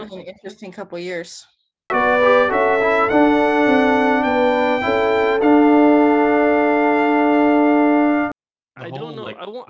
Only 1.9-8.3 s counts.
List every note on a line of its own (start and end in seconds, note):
1.90 2.50 B3
1.90 2.19 F#4
1.90 2.48 B4
1.90 2.51 D5
2.22 2.49 G4
2.48 3.09 C#4
2.48 2.78 F#4
2.48 4.23 A4
2.48 3.09 E5
2.81 3.10 E4
3.09 3.66 D4
3.09 4.81 D4
3.09 4.23 F#5
3.66 4.24 C4
4.23 4.83 B3
4.23 4.84 B4
4.23 5.39 G5
4.81 5.40 C#4
4.81 5.39 E4
4.81 8.32 A4
5.40 8.32 D4
5.40 8.32 F5